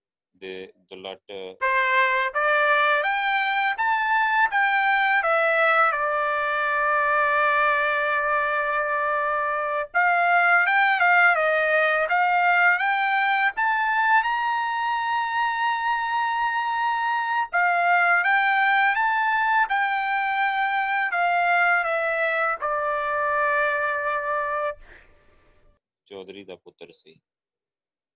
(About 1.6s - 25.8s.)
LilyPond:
\new Staff \with { instrumentName = "trumpet" } { \time 4/4 \tempo 4 = 83 c''4 d''4 g''4 a''4 | g''4 e''4 d''2~ | d''2.~ d''8 f''8~ | f''8 g''8 f''8 dis''4 f''4 g''8~ |
g''8 a''4 ais''2~ ais''8~ | ais''2 f''4 g''4 | a''4 g''2 f''4 | e''4 d''2. | }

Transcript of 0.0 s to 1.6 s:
ਦੇ ਦੁਲੱਟ